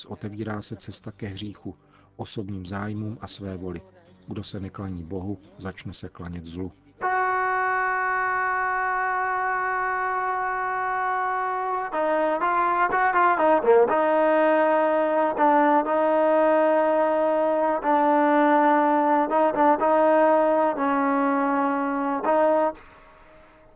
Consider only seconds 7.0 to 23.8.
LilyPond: \new Staff \with { instrumentName = "trombone" } { \time 4/4 \tempo 4 = 122 fis'1~ | fis'1~ | fis'2 dis'4 f'4 | fis'8 f'8 dis'8 ais8 dis'2~ |
dis'4 d'4 dis'2~ | dis'2 d'2~ | d'4 dis'8 d'8 dis'2 | cis'2. dis'4 | }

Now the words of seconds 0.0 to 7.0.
otevírá se cesta ke hříchu, osobním zájmům a své voli. Kdo se neklaní Bohu, začne se klanět zlu.